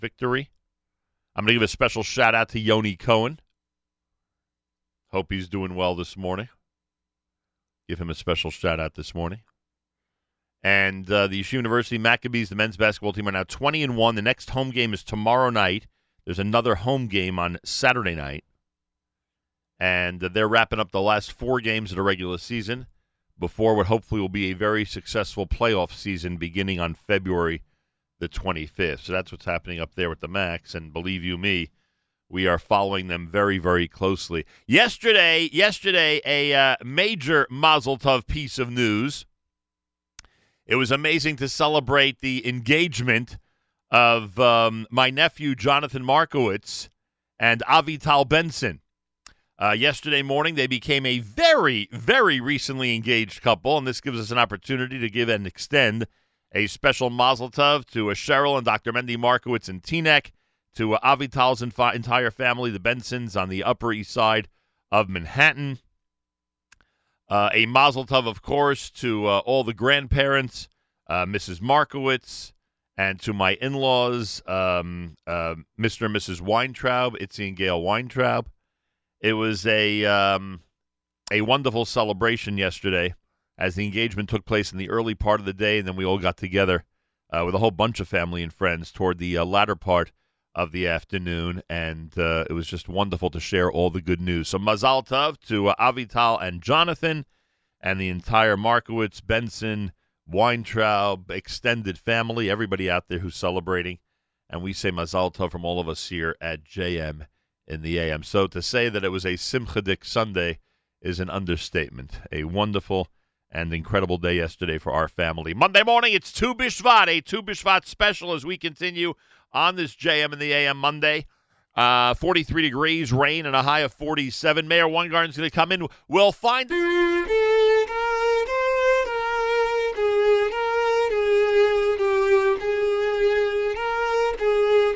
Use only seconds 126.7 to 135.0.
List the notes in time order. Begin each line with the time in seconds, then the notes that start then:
126.70 F4
127.28 A4
127.87 A#4
128.46 C5
129.05 A#4
129.96 G#4
130.51 A#4
131.10 G#4
131.98 G4
132.60 G#4
133.75 A#4
134.39 G#4